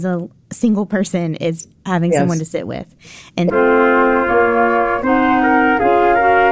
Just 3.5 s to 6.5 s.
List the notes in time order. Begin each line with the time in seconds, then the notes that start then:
3.50 A3 C4 F4 C5
4.25 A#3 C#5
5.01 C4 D#4 C5 F#5
5.42 A#4
5.79 C#4 F4 G#4 F5
6.15 F#4 A#4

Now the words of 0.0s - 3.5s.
a single person is having yes. someone to sit with, and